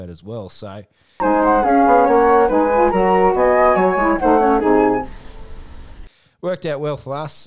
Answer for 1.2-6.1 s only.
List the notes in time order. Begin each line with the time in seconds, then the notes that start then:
1.20 G#3 D#4 C5 G#5
1.44 F#5
1.62 C#4 G#4 F5
1.86 B3
2.04 A#3 C#5 F#5
2.47 G#3 D#4 B4 G#5
2.72 F4
2.90 F#3 F#4 A#4 A#5
3.33 B3 D#5 G#5
3.75 F#3 C#5
3.95 G#3 E4
4.18 A3 D#4 C5 F#5
4.39 C#4 C#5
4.59 C3 D#4 G#4 G#5